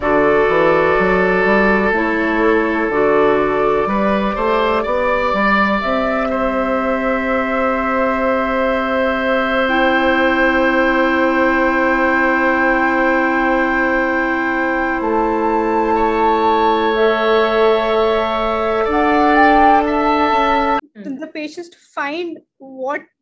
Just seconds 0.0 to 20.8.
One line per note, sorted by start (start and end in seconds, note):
0.00 0.46 D3
0.00 1.94 F#4
0.00 3.88 A4
0.00 1.92 D5
0.48 0.96 E3
0.99 1.45 F#3
1.45 1.91 G3
1.91 2.88 A3
1.91 2.91 E4
1.91 2.91 C#5
2.89 3.85 D3
2.89 3.87 F#4
2.89 5.80 D5
3.85 4.34 G3
3.85 9.67 G4
3.85 4.35 B4
4.35 4.84 A3
4.35 4.82 C5
4.82 5.33 B3
4.82 6.27 D5
5.33 5.81 G3
5.80 15.00 C4
5.80 9.67 E5
6.29 15.95 C5
9.67 16.93 E4
9.67 14.99 G5
15.00 18.87 A3
15.00 16.94 A5
15.95 18.84 C#5
16.94 20.80 A4
16.94 18.87 E5
18.84 20.31 D4
18.84 19.81 D5
18.84 19.34 F#5
19.34 19.82 G5
19.84 20.80 E5
19.84 20.80 A5
20.31 20.79 C#4